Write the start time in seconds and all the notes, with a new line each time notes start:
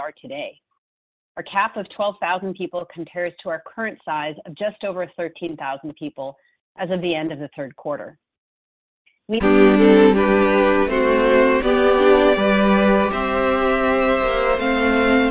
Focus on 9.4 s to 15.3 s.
9.40 G3 B3 D4 G4
9.78 C4 A4
10.13 D4 G4 B4
10.85 A3 C4 F#4 C5
11.62 B3 G4 D5
11.98 D4
12.35 G3 G4 B4
13.11 C4 C5 E5
14.21 A#3
14.57 A3 C4 F5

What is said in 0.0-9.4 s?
are today. Our cap of 12,000 people compares to our current size of just over 13,000 people as of the end of the third quarter. We